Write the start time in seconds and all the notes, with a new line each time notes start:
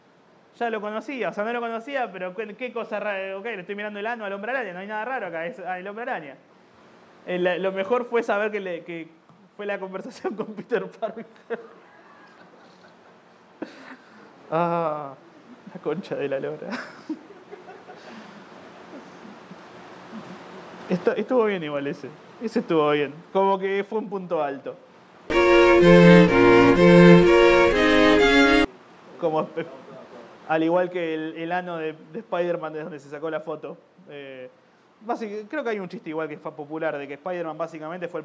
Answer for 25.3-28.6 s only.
25.30 A#3 F4 A#4 C#5
25.80 F3 A4 C5
26.03 D#4
26.26 A#2 C#4 F4 A#4
26.75 F3 F4 A4 C5
27.23 A#3 A#4 C#5
27.71 C4 D#4 G#4 D#5
28.19 C#4 F5
28.44 D#4